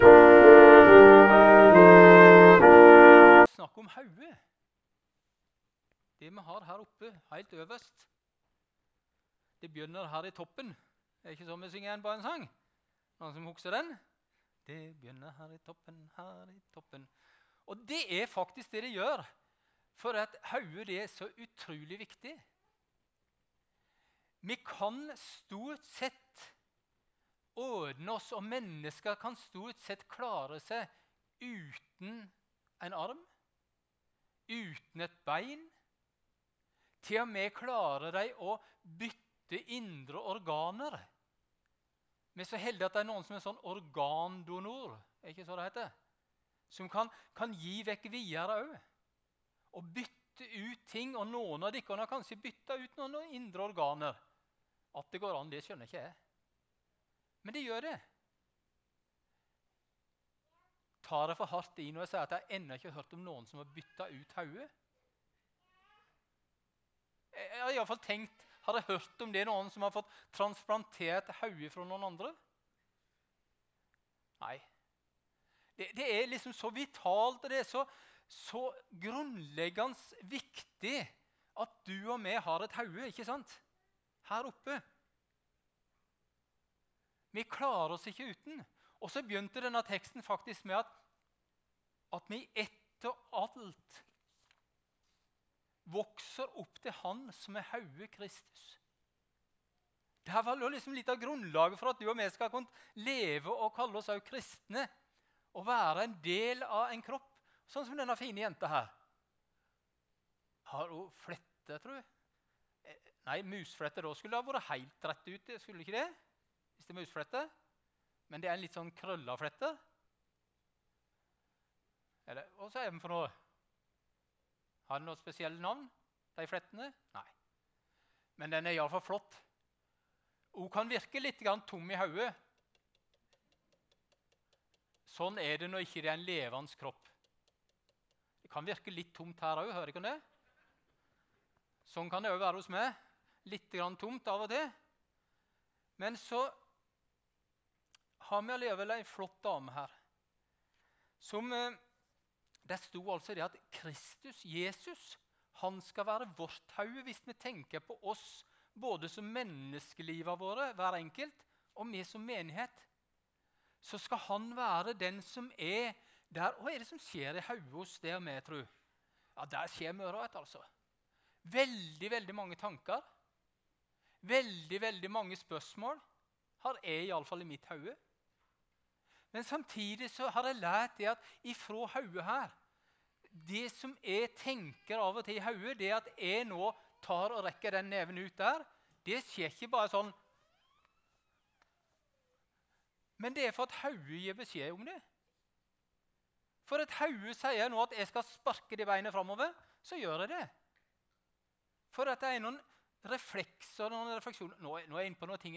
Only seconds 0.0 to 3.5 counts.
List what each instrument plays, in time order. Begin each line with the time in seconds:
0.00 tuba A#3, trombone D4, horn F4, trumpet A#4
0.42 tuba A3
0.86 tuba G3, horn G4
1.28 trombone D#4
1.71 tuba F3, horn A4, trumpet C5
2.59 tuba A#3, trombone D4, horn F4, trumpet A#4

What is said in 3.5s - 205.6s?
snakk om hodet. Det vi har her oppe, helt øverst. Det begynner her i toppen. Det er ikke sånn vi synger en barnesang? Noen som husker den? Det begynner her i toppen, her i toppen. Og det er faktisk det det gjør. For at hodet er så utrolig viktig. Vi kan stort sett ordne oss, og mennesker kan stort sett klare seg uten en arm, uten et bein. Til og med klarer de å bytte indre organer. Vi er så heldige at det er noen som er sånn organdonor. er ikke så det heter? Som kan, kan gi vekk videre òg. Og bytte ut ting. Og noen av dere har kanskje bytta ut noen indre organer. At det går an, det skjønner ikke jeg. Men det gjør det. Tar jeg for hardt i når jeg sier at jeg ennå ikke har hørt om noen som har bytta ut hodet? Jeg har iallfall tenkt har dere hørt om det noen som har fått transplantert hodet fra noen andre? Nei. Det, det, er liksom så vitalt og det er så, så grunnleggende viktig at du og vi har et hode ikke sant? her oppe. Vi klarer oss ikke uten. Og så begynte denne teksten faktisk med at, at vi ett og alt vokser opp til Han som er hodet Kristus. Det var liksom litt av grunnlaget for at du og vi skal kunne leve og kalle oss også kristne. Og være en del av en kropp, sånn som denne fine jenta her. Har hun flette, tror jeg? Eh, nei, musflette. Da skulle det ha vært helt rett ut. skulle ikke det? Hvis det er musflette. Men det er en litt sånn krølla flette. Hva er den for noe? Har den noe spesielle navn, de flettene? Nei. Men den er iallfall flott. Hun kan virke litt tom i hodet. Sånn er det når ikke det er en levende kropp. Det kan virke litt tomt her òg. Hører ikke det? Sånn kan det òg være hos meg. Litt tomt av og til. Men så har vi allikevel ei flott dame her som eh, det sto altså det at Kristus, Jesus, han skal være vårt hode hvis vi tenker på oss både som menneskelivet våre, hver enkelt, og vi som menighet, så skal han være den som er der. Hva er det som skjer i hodet hos det og meg, tro? Ja, der skjer mye altså. Veldig, veldig mange tanker. Veldig, veldig mange spørsmål har jeg iallfall i mitt hode. Men samtidig så har jeg lært det at ifra hodet her Det som jeg tenker av og til i hodet, det at jeg nå tar og rekker den neven ut der, det skjer ikke bare sånn Men det er for at hodet gir beskjed om det. For at hodet sier nå at jeg skal sparke de beina framover, så gjør jeg det. For at det er noen reflekser noen refleksjoner Nå, nå er jeg inne på noen ting